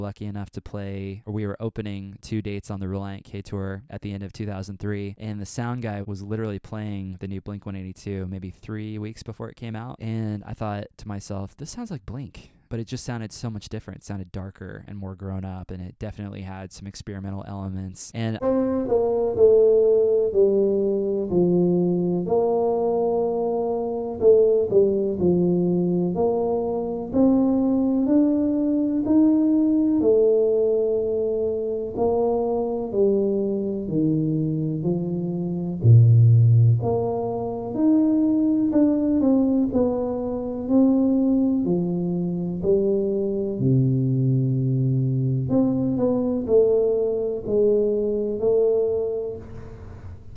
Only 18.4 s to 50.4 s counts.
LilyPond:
\new Staff \with { instrumentName = "tuba" } { \time 4/4 \tempo 4 = 62 c'8 ais8 a4 g4 f4 | ais2 a8 g8 f4 | ais4 c'4 d'4 dis'4 | a2 ais4 g4 |
dis4 f4 ais,4 ais4 | dis'4 d'8 c'8 b4 c'4 | f4 g4 c2 | c'8 b8 a4 gis4 a4 | }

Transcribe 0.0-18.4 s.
lucky enough to play, or we were opening two dates on the Relient K tour at the end of 2003, and the sound guy was literally playing the new Blink 182 maybe three weeks before it came out. And I thought to myself, this sounds like Blink. But it just sounded so much different. It sounded darker and more grown up, and it definitely had some experimental elements. And